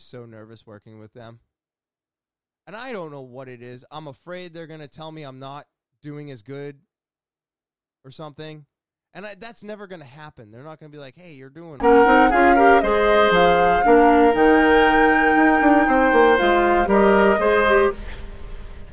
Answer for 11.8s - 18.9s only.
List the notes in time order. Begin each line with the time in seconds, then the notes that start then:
11.80 A#3 C#4 A#4 F#5
12.04 C4 D#4
12.29 C#4 F4 G#4 F5
12.55 G4 A#4
12.80 G#3 G#4 C5 D#5
13.30 F3 F5
13.83 A#3 D4 A#4
14.31 D#3 D#4 G5
15.35 D#4
15.61 D4
15.87 C4 C5
16.12 A#3
16.38 G#3 F4 F5
16.85 G3 G4 A#4 D#5
17.38 G#3 G#4 C5
17.67 G4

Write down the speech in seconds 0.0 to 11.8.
so nervous working with them, and I don't know what it is. I'm afraid they're going to tell me I'm not doing as good, or something. And I, that's never going to happen. They're not going to be like, "Hey, you're doing